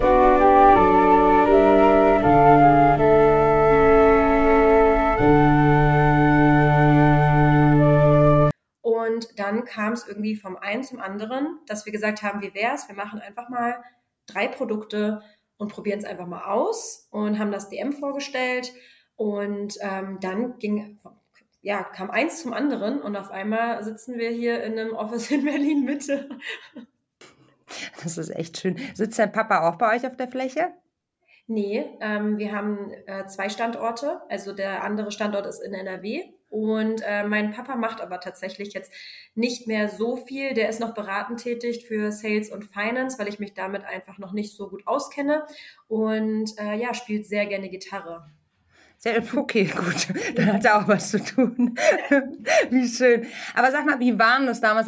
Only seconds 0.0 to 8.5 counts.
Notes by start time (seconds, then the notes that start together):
0.00 B3 D4 F#4 D5
0.39 G4
0.74 F#3 A4
1.45 G3 A#4 E5
2.21 D3 A4 F5
2.59 G#4
2.96 A3 A4 E5
3.68 C#4
5.17 D3 D4 F#5
7.77 D5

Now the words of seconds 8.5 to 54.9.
Und dann kam es irgendwie vom einen zum anderen, dass wir gesagt haben, wie wär's? Wir machen einfach mal drei Produkte und probieren es einfach mal aus und haben das DM vorgestellt. Und ähm, dann ging, ja, kam eins zum anderen und auf einmal sitzen wir hier in einem Office in Berlin Mitte Das ist echt schön. Sitzt dein Papa auch bei euch auf der Fläche? Nee, ähm, wir haben äh, zwei Standorte. Also der andere Standort ist in NRW. Und äh, mein Papa macht aber tatsächlich jetzt nicht mehr so viel. Der ist noch beratend tätig für Sales und Finance, weil ich mich damit einfach noch nicht so gut auskenne. Und äh, ja, spielt sehr gerne Gitarre. Sehr, okay, gut. Dann hat er auch was zu tun. wie schön. Aber sag mal, wie waren das damals?